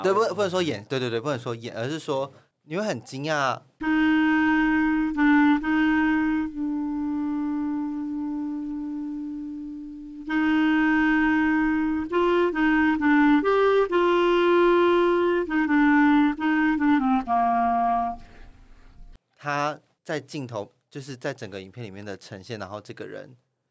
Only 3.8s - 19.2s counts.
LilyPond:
\new Staff \with { instrumentName = "clarinet" } { \time 4/4 \tempo 4 = 134 dis'2. d'4 | dis'2 d'2~ | d'1~ | d'2~ d'8 dis'4.~ |
dis'2~ dis'8 f'4 dis'8~ | dis'8 d'4 g'4 f'4.~ | f'2 dis'8 d'4. | dis'4 d'8 c'8 ais2 | }